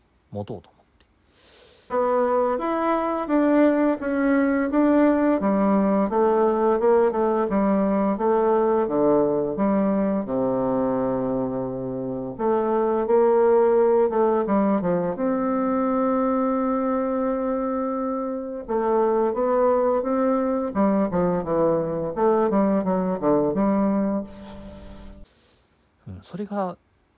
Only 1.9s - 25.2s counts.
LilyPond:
\new Staff \with { instrumentName = "bassoon" } { \time 4/4 \tempo 4 = 86 b4 e'4 d'4 cis'4 | d'4 g4 a4 ais8 a8 | g4 a4 d4 g4 | c2. a4 |
ais4. a8 g8 f8 c'4~ | c'1 | a4 b4 c'4 g8 f8 | e4 a8 g8 fis8 d8 g4 | }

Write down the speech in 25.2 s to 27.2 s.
うん、それが、